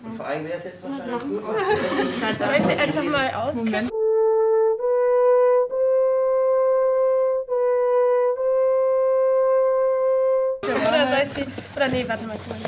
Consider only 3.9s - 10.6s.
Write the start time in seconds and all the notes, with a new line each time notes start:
3.90 A4
4.78 B4
5.70 C5
7.47 B4
8.36 C5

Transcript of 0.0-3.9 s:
Und vor allem wäre es jetzt wahrscheinlich gut. Soll ich sie einfach mal auskippen?